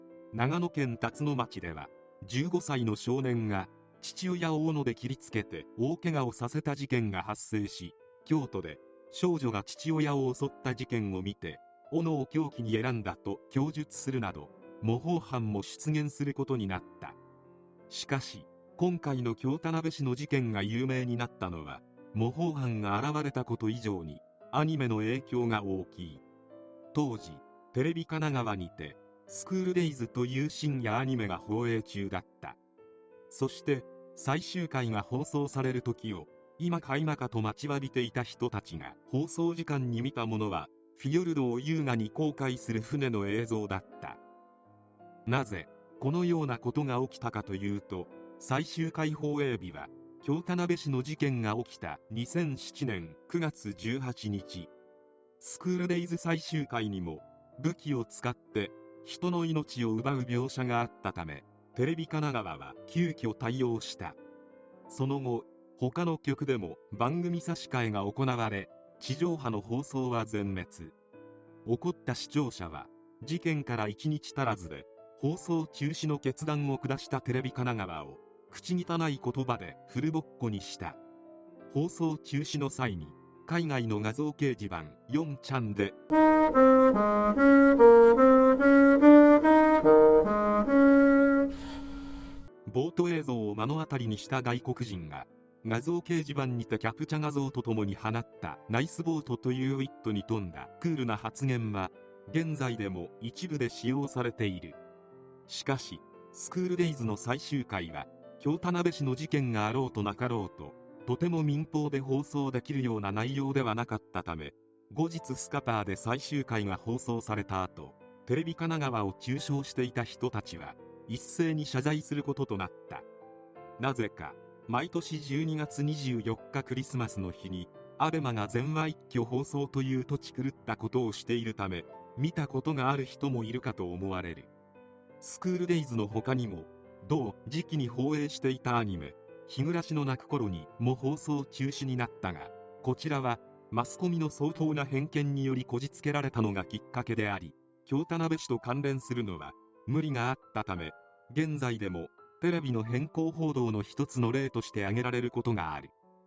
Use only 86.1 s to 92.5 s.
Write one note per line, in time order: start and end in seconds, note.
86.10 86.51 D#4
86.53 86.93 C4
86.93 87.34 G#3
87.35 87.76 C#4
87.77 88.15 A#3
88.15 88.56 C4
88.58 88.99 C#4
89.00 89.41 D4
89.42 89.82 D#4
89.82 90.23 D#3
90.24 90.65 G#3
90.65 91.47 C#4